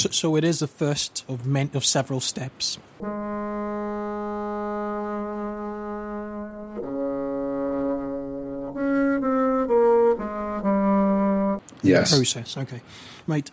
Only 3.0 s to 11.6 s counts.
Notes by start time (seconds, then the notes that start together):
3.00 G#3
6.81 C#3
8.73 C#4
9.20 C4
9.67 A#3
10.18 G#3
10.62 G3